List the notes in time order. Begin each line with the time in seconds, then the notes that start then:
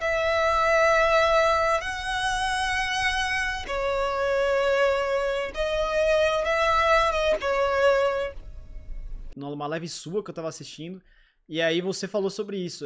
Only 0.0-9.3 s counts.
0.00 E5
1.80 F#5
3.67 C#5
5.54 D#5
6.44 E5
7.12 D#5
7.41 C#5